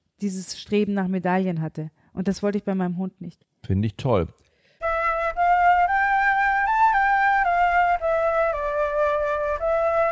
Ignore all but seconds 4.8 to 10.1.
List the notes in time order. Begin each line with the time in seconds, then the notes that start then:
4.81 E5
5.35 F5
5.87 G5
6.66 A5
6.92 G5
7.44 F5
8.00 E5
8.52 D5
9.59 E5